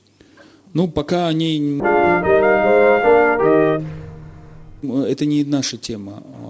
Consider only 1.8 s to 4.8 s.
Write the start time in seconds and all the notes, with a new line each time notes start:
1.80 G#3 D4 F4 F5
2.03 F3
2.21 G3 D#4 A#4 D#5
2.41 F5
2.62 G#3 C5
3.02 A#3 D4 A#4
3.38 D#3 G4 D#5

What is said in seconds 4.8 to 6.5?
это не наша тема.